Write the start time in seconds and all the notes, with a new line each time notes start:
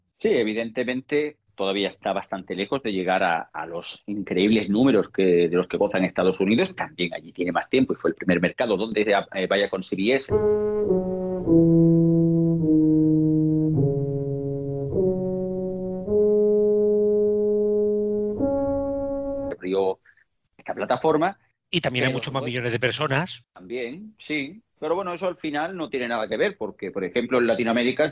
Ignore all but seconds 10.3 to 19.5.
10.30 G#3
10.87 F#3
11.46 E3
12.59 D#3
13.75 C#3
14.94 F#3
16.06 G#3
18.39 C#4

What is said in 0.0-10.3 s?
Sí, evidentemente todavía está bastante lejos de llegar a, los increíbles números que, de los que gozan Estados Unidos. También allí tiene más tiempo y fue el primer mercado donde eh, vaya con CBS